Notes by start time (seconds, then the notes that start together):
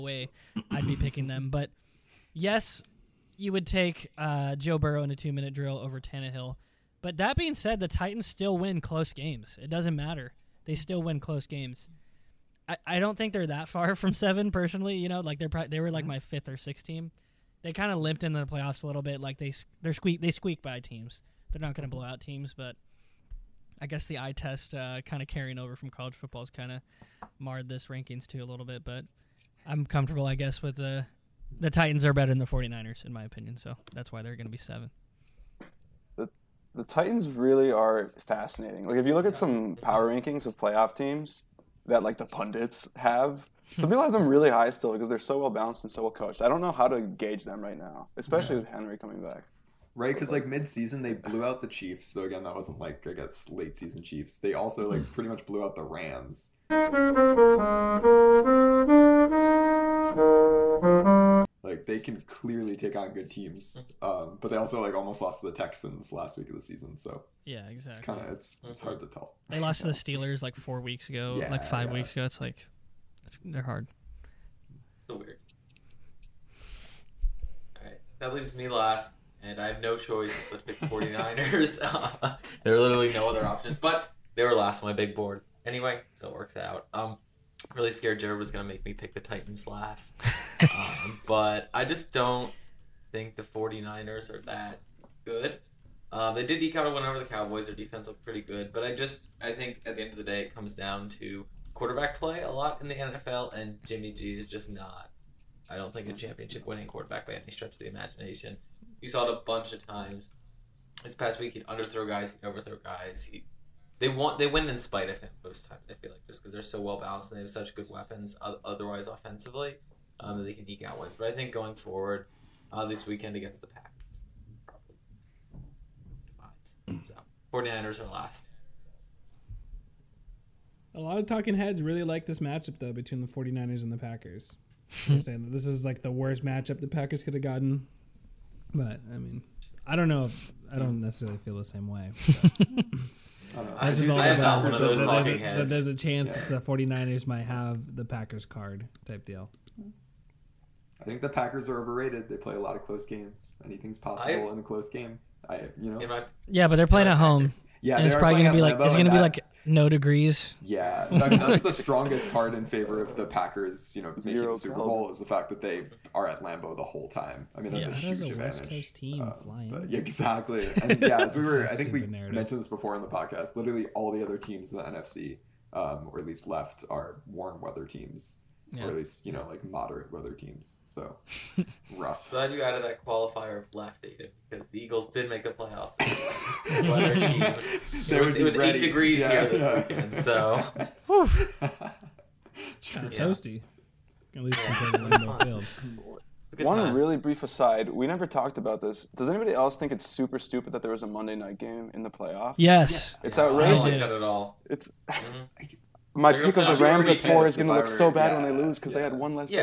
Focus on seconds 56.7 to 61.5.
56.70 D#4
56.91 C#4
57.14 C4
57.35 A#3
57.57 G#3
58.02 A#3
58.43 C4
58.86 D4
59.29 D#4
60.15 D#3
60.81 F3
61.03 G3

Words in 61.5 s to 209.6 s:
Like they can clearly take on good teams, um, but they also like almost lost to the Texans last week of the season. So Yeah, exactly. it's kind of it's it's hard to tell. They lost to the Steelers like four weeks ago, Yeah, like five yeah. weeks ago. It's like it's, they're hard. So weird. That leaves me last, and I have no choice but to pick the 49ers. there are literally no other options, but they were last on my big board. Anyway, so it works out. Um, really scared Jared was going to make me pick the Titans last. um, but I just don't think the 49ers are that good. Um, they did eke out a win over the Cowboys. Their defense looked pretty good, but I just I think at the end of the day it comes down to quarterback play a lot in the NFL, and Jimmy G is just not. I don't think a championship winning quarterback by any stretch of the imagination. You saw it a bunch of times. This past week, he'd underthrow guys, he'd overthrow guys. He, they want they win in spite of him most times. I feel like just because they're so well balanced and they have such good weapons, otherwise offensively, um, that they can eke out wins. But I think going forward, uh, this weekend against the Packers, probably fine. So 49ers are last. A lot of talking heads really like this matchup though between the 49ers and the Packers. They're saying that this is like the worst matchup the Packers could have gotten. But I mean, I don't know if I don't necessarily feel the same way. I don't know. I that's just do- all I about one of that those there's talking a- that. There's a chance Yeah. that the 49ers might have the Packers card type deal. I think the Packers are overrated. They play a lot of close games. Anything's possible I- in a close game. I you know In my Yeah, but they're playing at home, yeah. and it's probably gonna be like it's gonna be like no degrees. Yeah, I mean that's the strongest card in favor of the Packers. You know, making Zero the Super Kelvin. Bowl is the fact that they are at Lambeau the whole time. I mean, that's Yeah. a How huge does a advantage. West Coast team Um, fly but yeah, exactly. And yeah, as we were, I think we narrative. mentioned this before in the podcast. Literally, all the other teams in the NFC, um, or at least left, are warm weather teams, Yeah. or at least you know like moderate weather teams. So rough. Glad you added that qualifier of left, Aiden, because the Eagles did make the playoffs. Weather team. It was, it was eight degrees Yeah, here this yeah. weekend, so Kind of Yeah. toasty. At least compared Field. a One time. really brief aside. We never talked about this. Does anybody else think it's super stupid that there was a Monday night game in the playoffs? Yes. It's I don't outrageous. like that at all. It's Mhm. My They're pick of the Rams at four is going to look so were- bad when they lose because they had one less Yeah.